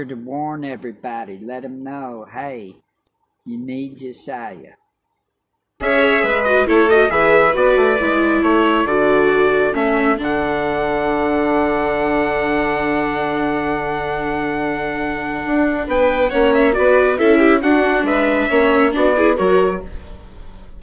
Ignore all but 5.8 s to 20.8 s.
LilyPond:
<<
  \new Staff \with { instrumentName = "trumpet" } { \time 4/4 \tempo 4 = 137 e''4. dis''8 cis''8 dis''8 e''4 | d''2 cis''4 d''4~ | d''4 e''4 fis''2~ | fis''1~ |
fis''1~ | fis''2. g''4 | fis''8 e''8 d''4 e''4 fis''4 | e''2 d''4 cis''4 | }
  \new Staff \with { instrumentName = "violin" } { \time 4/4 cis''4 b'4 a'4 b'4~ | b'2 a'2~ | a'1~ | a'1~ |
a'1~ | a'2. b'4 | cis''4 b'4 a'8 g'8 fis'4 | b'4 cis''4 fis'8 gis'8 ais'4 | }
  \new Staff \with { instrumentName = "viola" } { \time 4/4 gis'4. fis'8 e'8 fis'8 gis'4 | fis'4 e'2 fis'4~ | fis'4 cis'4 d'2~ | d'1~ |
d'1~ | d'1 | cis'4 fis'4 e'4 d'4~ | d'4 cis'4 d'8 e'8 fis'4 | }
  \new Staff \with { instrumentName = "bassoon" } { \time 4/4 cis'4 gis4 a4 e4 | b8 a8 gis4 a4 d4~ | d4 a4 d2~ | d1~ |
d1~ | d2 d'4 b4 | ais4 b4 cis'4 d'4 | gis4 ais4 b4 fis4 | }
>>